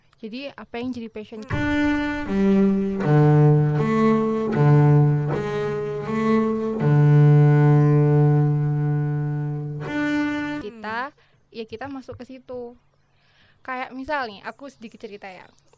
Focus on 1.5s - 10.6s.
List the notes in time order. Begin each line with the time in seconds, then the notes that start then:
1.52 D4
2.26 G3
3.04 D3
3.78 A3
4.54 D3
5.33 G#3
6.06 A3
6.80 D3
9.86 D4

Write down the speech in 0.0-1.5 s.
Jadi apa yang jadi passion Hmm.